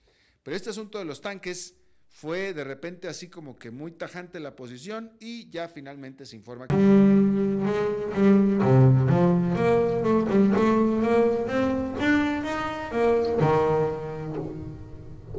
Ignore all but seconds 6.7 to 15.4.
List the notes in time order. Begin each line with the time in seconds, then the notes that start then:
6.70 G3
7.65 G#3
8.13 G3
8.62 C3
9.08 F3
9.55 A#3
10.03 A3
10.29 G3
10.56 A3
11.02 A#3
11.47 C4
11.99 D4
12.43 D#4
12.91 A#3
13.40 D#3